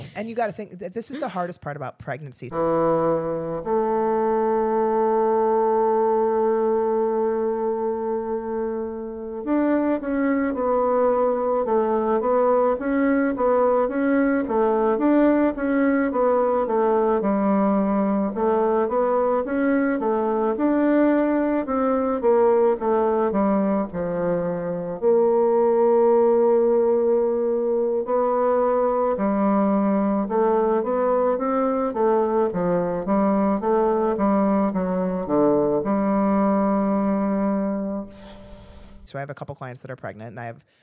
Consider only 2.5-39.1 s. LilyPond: \new Staff \with { instrumentName = "bassoon" } { \time 4/4 \tempo 4 = 54 e4 a2.~ | a2~ a16 d'8 cis'8 b8.~ | b16 a8 b8 cis'8 b8 cis'8 a8 d'8 cis'16~ | cis'16 b8 a8 g4 a8 b8 cis'8 a16~ |
a16 d'4 c'8 ais8 a8 g8 f8.~ | f16 ais2~ ais8. b4 | g4 a8 b8 c'8 a8 f8 g8 | a8 g8 fis8 d8 g2 | }